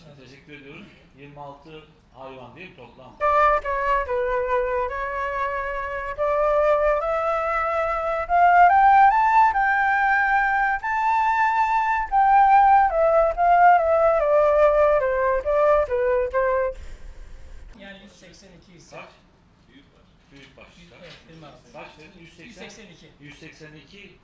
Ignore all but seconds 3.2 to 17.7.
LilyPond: \new Staff \with { instrumentName = "flute" } { \time 4/4 \tempo 4 = 142 d''4 cis''4 b'2 | cis''2. d''4~ | d''4 e''2. | f''4 g''4 a''4 g''4~ |
g''2 a''2~ | a''4 g''2 e''4 | f''4 e''4 d''2 | c''4 d''4 b'4 c''4 | }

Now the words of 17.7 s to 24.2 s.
Yani 182 ise Kaç? Büyük baş. Evet, 26. Kaç dedin? 180? 182. 182